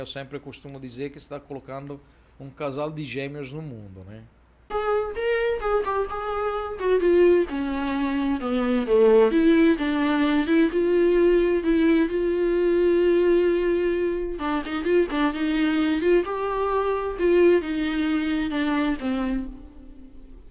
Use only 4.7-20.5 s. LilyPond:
\new Staff \with { instrumentName = "viola" } { \time 4/4 \tempo 4 = 130 gis'4 ais'4 gis'8 g'8 gis'4~ | gis'8 fis'8 f'4 cis'2 | b4 a4 e'4 d'4~ | d'8 e'8 f'2 e'4 |
f'1~ | f'4 d'8 dis'8 f'8 d'8 dis'4~ | dis'8 f'8 g'2 f'4 | dis'2 d'4 c'4 | }